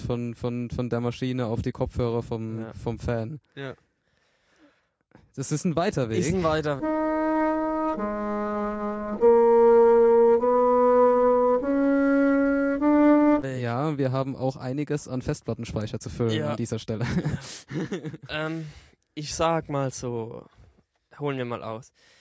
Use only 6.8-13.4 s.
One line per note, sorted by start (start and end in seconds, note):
6.80 7.96 D#4
7.96 9.16 G#3
9.19 10.38 A#3
10.38 11.58 B3
11.61 12.79 C#4
12.79 13.39 D4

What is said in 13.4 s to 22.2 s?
Weg. ja, wir haben auch einiges an Festplattenspeicher zu füllen Ja. an dieser Stelle. Ähm, ich sag mal so, holen wir mal aus.